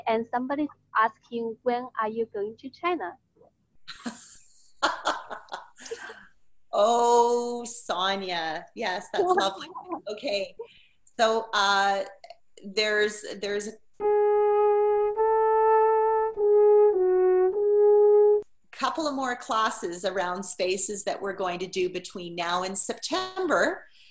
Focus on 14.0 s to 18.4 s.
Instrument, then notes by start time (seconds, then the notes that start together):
horn
14.00 G#4
15.16 A4
16.36 G#4
16.92 F#4
17.52 G#4